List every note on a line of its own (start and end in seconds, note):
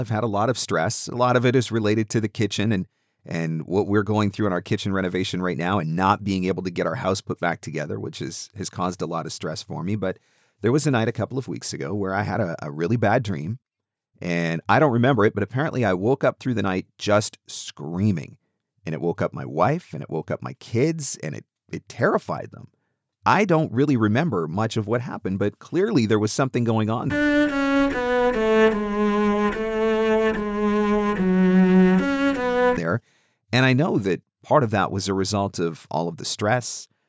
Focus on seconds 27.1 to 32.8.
27.10 27.49 D4
27.49 27.90 C#4
27.93 28.33 B3
28.33 28.71 A3
28.71 29.53 G#3
29.53 30.34 A3
30.35 31.16 G#3
31.18 31.99 F#3
31.99 32.35 C#4
32.35 32.76 B3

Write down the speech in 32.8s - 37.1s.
there. And I know that part of that was a result of all of the stress,